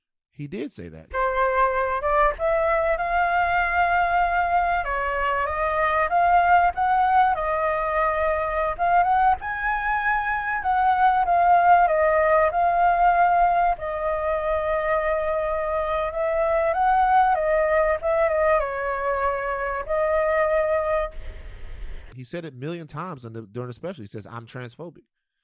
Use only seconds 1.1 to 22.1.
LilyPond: \new Staff \with { instrumentName = "flute" } { \time 4/4 \tempo 4 = 96 c''4. d''8 e''4 f''4~ | f''2 cis''4 dis''4 | f''4 fis''4 dis''2~ | dis''16 f''8 fis''8 gis''2 fis''8.~ |
fis''16 f''4 dis''4 f''4.~ f''16~ | f''16 dis''2.~ dis''8. | e''4 fis''4 dis''4 e''8 dis''8 | cis''2 dis''2 | }